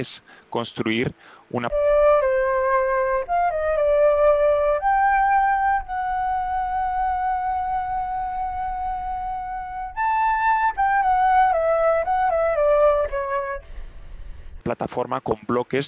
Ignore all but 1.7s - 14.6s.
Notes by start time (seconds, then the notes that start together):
1.70 D5
2.21 C5
3.27 F5
3.50 D#5
3.76 D5
4.79 G5
5.82 F#5
9.95 A5
10.76 G5
11.02 F#5
11.52 E5
12.04 F#5
12.30 E5
12.56 D5
13.10 C#5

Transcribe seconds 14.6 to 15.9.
plataforma con bloques